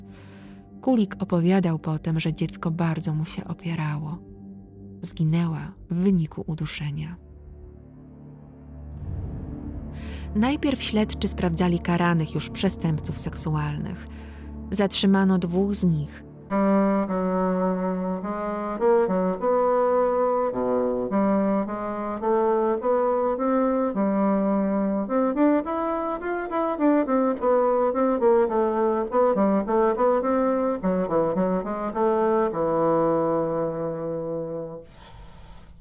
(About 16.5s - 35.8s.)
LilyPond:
\new Staff \with { instrumentName = "bassoon" } { \time 4/4 \tempo 4 = 105 g4 fis2 gis4 | ais8 fis8 b2 b,4 | g4 gis4 a4 b4 | c'4 g2 c'8 d'8 |
e'4 f'8 e'8 d'8 c'8 b4 | c'8 ais8 a4 b8 g8 a8 b8 | c'4 fis8 e8 fis8 gis8 a4 | e1 | }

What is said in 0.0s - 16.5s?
Kulik opowiadał potem, że dziecko bardzo mu się opierało. Zginęła w wyniku uduszenia. Najpierw śledczy sprawdzali karanych już przestępców seksualnych. Zatrzymano dwóch z nich,